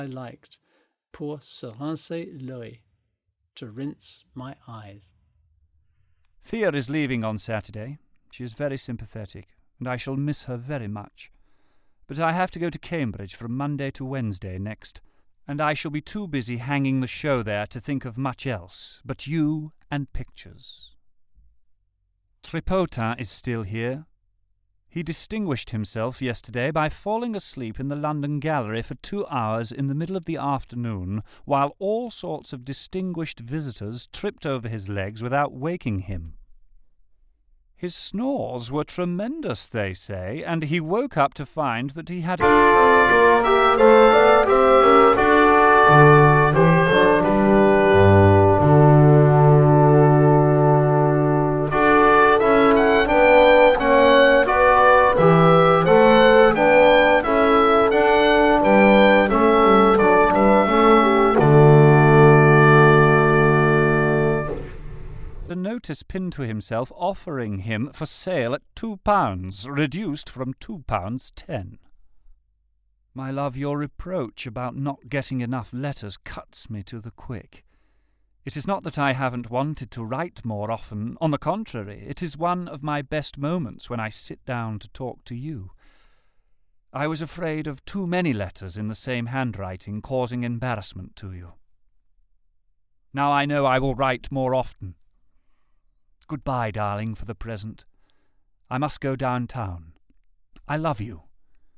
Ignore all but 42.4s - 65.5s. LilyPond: <<
  \new Staff \with { instrumentName = "oboe" } { \time 4/4 \tempo 4 = 87 d''4. e''8 f''4 e''4 | d''2 c''4 b'4~ | b'4 a'2.~ | a'4. d''4 e''8 fis''8 g''8~ |
g''8 fis''4 d''4 e''4 fis''8~ | fis''8 g''4 e''4 fis''4 g''8~ | g''8 e''4 d''8 e''4. d''8~ | d''1 | }
  \new Staff \with { instrumentName = "horn" } { \time 4/4 a'4 ais'4 c''8 d''8 c''8 ais'8 | a'2 g'8 a'8 g'4~ | g'4 fis'2.~ | fis'4. a'2 b'8~ |
b'8 cis''4 b'2 c''8~ | c''8 b'4 a'2 b'8~ | b'8 a'4. b'8 a'8 g'8 fis'8~ | fis'1 | }
  \new Staff \with { instrumentName = "trombone" } { \time 4/4 f'4. g'8 a'4 g'4 | fis'2 g'8 d'4.~ | d'1~ | d'4. fis'4 e'4 d'8~ |
d'8 cis'4 fis'4 g'4 a'8~ | a'8 d'4 e'4 d'4.~ | d'8 cis'4 d'4 cis'4 a8~ | a1 | }
  \new Staff \with { instrumentName = "double bass" } { \time 4/4 d'8 c'8 ais4 a8 b8 c'8 cis'8 | d'4 d4 e8 fis8 g4 | g,4 d2.~ | d4. d'4 cis'4 b8~ |
b8 ais4 b4 e4 a8~ | a8 b4 cis'4 d'4 g8~ | g8 a8 g8 fis8 g8 a4 d8~ | d1 | }
>>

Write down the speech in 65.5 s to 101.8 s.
a notice pinned to himself offering him for sale at two pounds, reduced from two pounds ten. My love, your reproach about not getting enough letters cuts me to the quick. It is not that I haven't wanted to write more often. On the contrary, it is one of my best moments when I sit down to talk to you. I was afraid of too many letters in the same handwriting causing embarrassment to you. Now I know I will write more often. Goodbye, darling, for the present. I must go downtown. I love you.